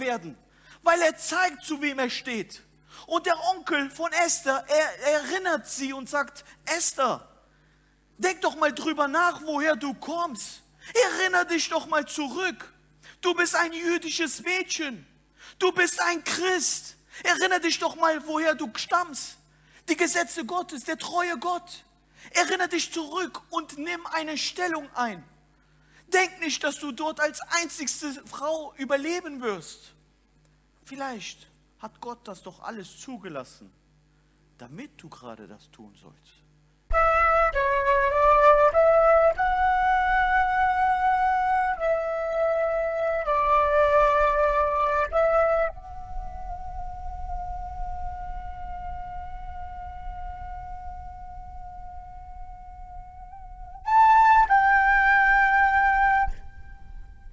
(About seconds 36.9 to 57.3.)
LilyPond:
\new Staff \with { instrumentName = "flute" } { \time 4/4 \tempo 4 = 99 e''4 cis''4 d''4 e''4 | fis''1 | e''2~ e''8 d''4.~ | d''4. e''4 fis''4.~ |
fis''1~ | fis''1~ | fis''1 | a''4 g''2. | }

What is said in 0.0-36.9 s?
werden, weil er zeigt, zu wem er steht. Und der Onkel von Esther, er erinnert sie und sagt, Esther, denk doch mal drüber nach, woher du kommst. Erinner dich doch mal zurück. Du bist ein jüdisches Mädchen. Du bist ein Christ. Erinner dich doch mal, woher du stammst. Die Gesetze Gottes, der treue Gott. Erinner dich zurück und nimm eine Stellung ein. Denk nicht, dass du dort als einzigste Frau überleben wirst. Vielleicht hat Gott das doch alles zugelassen, damit du gerade das tun sollst.